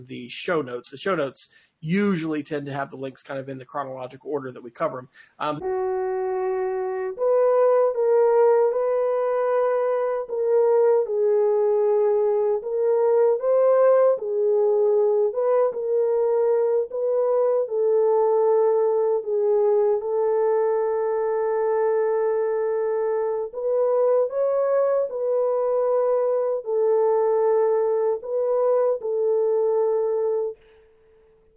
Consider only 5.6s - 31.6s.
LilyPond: \new Staff \with { instrumentName = "horn" } { \time 4/4 \tempo 4 = 77 fis'2 b'4 ais'4 | b'2 ais'4 gis'4~ | gis'4 ais'4 c''4 gis'4~ | gis'8 b'8 ais'4. b'4 a'8~ |
a'4. gis'4 a'4.~ | a'2. b'4 | cis''4 b'2 a'4~ | a'4 b'4 a'2 | }